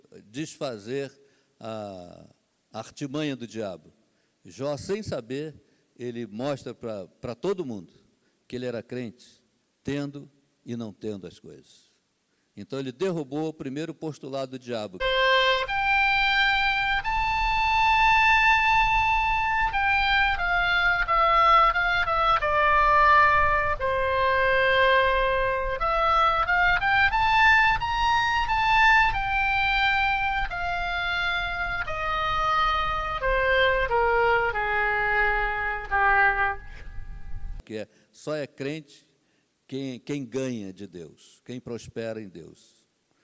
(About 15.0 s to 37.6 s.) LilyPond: \new Staff \with { instrumentName = "oboe" } { \time 4/4 \tempo 4 = 89 c''4 g''2 a''4~ | a''2. g''4 | f''4 e''4 f''8 e''8 d''4~ | d''4 c''2. |
e''4 f''8 g''8 a''4 ais''4 | a''4 g''2 f''4~ | f''4 dis''2 c''4 | ais'4 gis'2 g'4 | }